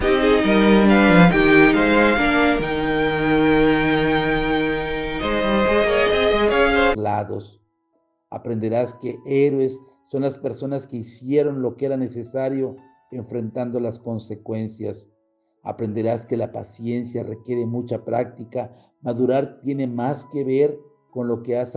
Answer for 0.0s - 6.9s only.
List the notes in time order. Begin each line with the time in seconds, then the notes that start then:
0.00 C4 D#4 G4 D#5
0.21 G#4
0.43 G3 A#4
0.83 D4 B4 F5
1.08 F3
1.28 D#3 D#4 G4 G5
1.73 G#3 C5 F5
2.16 A#3 D4 A#4
2.59 D#3 D#4 G5
5.19 G#3 C5 D#5
5.42 G3
5.66 G#3 G#4
5.84 A#3 C#5
6.09 C4 D#5
6.32 G#3
6.48 C#4 C#5 F5
6.74 C5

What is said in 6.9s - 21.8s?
lados. Aprenderás que héroes son las personas que hicieron lo que era necesario enfrentando las consecuencias. Aprenderás que la paciencia requiere mucha práctica. Madurar tiene más que ver con lo que has